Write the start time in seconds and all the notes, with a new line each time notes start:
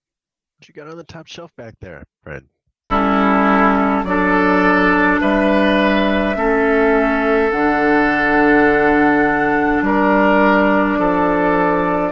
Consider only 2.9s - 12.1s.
2.90 G3 C#4 E4 A4
4.03 F#3 D4 A4 D5
5.20 G3 B4 E5
6.35 A3 C#4 A4
7.51 D3 D4 F#5
9.81 G3 A#4 D5
10.97 F3 A4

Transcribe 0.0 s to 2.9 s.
what you got on the top shelf back there, friend?